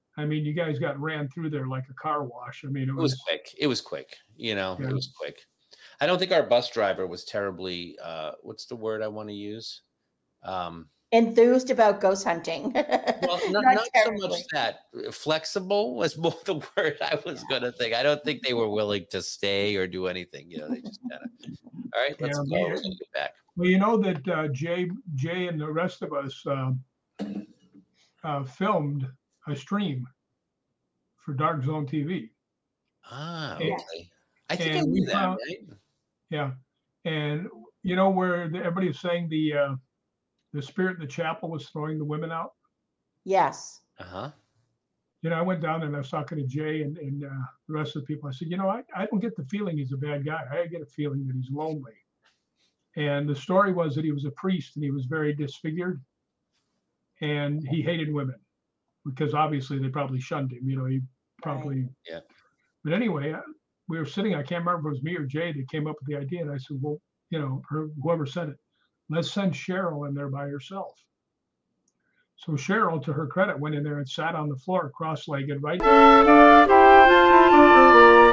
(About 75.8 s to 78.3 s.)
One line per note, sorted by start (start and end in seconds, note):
75.80 76.24 C#4
75.80 76.65 A4
75.80 76.24 E5
75.80 76.22 A5
76.24 76.66 D4
76.24 76.68 D5
76.24 76.66 F5
76.65 77.08 E4
76.65 77.05 G4
76.65 77.51 C5
76.65 77.09 G5
77.05 78.31 F4
77.05 77.29 F4
77.05 77.92 A5
77.30 77.51 E4
77.51 77.72 D4
77.51 78.33 D5
77.73 77.92 C4
77.92 78.33 A#3
77.92 78.33 A#5